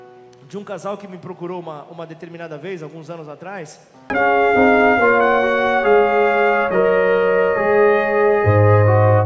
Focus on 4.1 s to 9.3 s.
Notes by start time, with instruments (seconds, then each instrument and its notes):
4.10 tuba C#4, trombone C#4, horn G#4, trumpet F5
4.55 tuba C4, trombone D#4
4.98 tuba A#3, trombone F4, horn C#5
5.20 trumpet F#5
5.42 trombone F#4
5.83 tuba G#3, trombone G#4, trumpet F5
6.70 tuba F#3, trombone A#4, trumpet D#5
7.56 tuba G#3, trombone G#4
8.43 tuba G#2, horn C5
8.86 trombone F#4